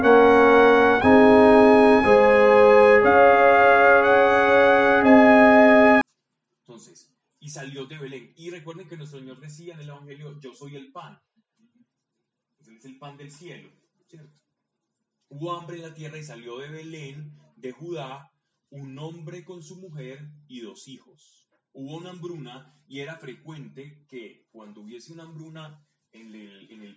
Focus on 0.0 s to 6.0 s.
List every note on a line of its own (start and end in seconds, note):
0.00 1.02 A#3
0.00 1.00 C#4
0.00 1.01 A#4
0.00 1.01 F#5
1.01 2.03 C4
1.01 2.03 D#4
1.01 2.01 G#4
1.01 3.01 G#5
2.04 3.04 G#3
2.04 6.01 G#4
2.04 3.02 C5
3.02 5.02 C#4
3.02 5.02 C#5
3.02 4.03 F5
4.03 5.03 F#5
5.02 6.01 C4
5.02 6.01 D#5
5.02 6.01 G#5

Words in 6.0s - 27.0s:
Entonces, y salió de Belén. Y recuerden que nuestro Señor decía en el Evangelio, yo soy el pan. Él es el pan del cielo, ¿cierto? Hubo hambre en la tierra y salió de Belén, de Judá, un hombre con su mujer y dos hijos. Hubo una hambruna y era frecuente que cuando hubiese una hambruna en el, en el